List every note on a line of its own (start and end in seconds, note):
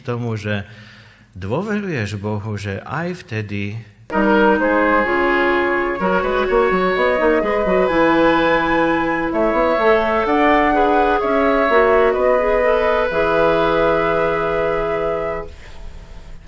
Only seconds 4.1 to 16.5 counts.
4.10 4.59 G3
4.10 5.04 D#4
4.10 4.58 A#4
4.10 4.23 D#5
4.23 4.59 A#4
4.59 5.05 G#3
4.59 5.99 G#4
4.59 5.04 C5
5.04 5.99 C#3
5.04 5.98 F4
5.04 6.93 C#5
5.99 6.23 F#3
5.99 7.17 F#4
5.99 6.22 A#4
6.22 6.46 G#3
6.22 6.46 B4
6.47 6.70 A#3
6.47 7.42 C#5
6.70 6.94 F#3
6.95 7.19 B3
6.95 7.87 D#5
7.17 7.42 A#3
7.17 7.40 D#4
7.40 7.65 G#3
7.40 7.64 G#4
7.40 9.32 B4
7.65 7.88 F#3
7.65 7.89 F#4
7.87 9.30 E3
7.87 9.78 E4
7.87 9.28 G#5
9.32 9.52 A3
9.32 10.26 C#5
9.32 10.25 E5
9.52 9.75 B3
9.78 10.25 A3
9.78 10.72 A4
10.25 11.20 D4
10.25 10.73 D5
10.25 11.20 F#5
10.72 11.67 G#4
10.72 11.19 B4
11.19 11.69 C#4
11.19 12.13 C#5
11.19 12.11 E5
11.69 12.15 A#3
11.69 12.39 F#4
12.11 13.09 B3
12.11 15.44 B4
12.11 13.06 D#5
12.39 12.63 G#4
12.63 13.10 A4
13.10 15.47 E3
13.10 15.47 G#4
13.10 15.47 E5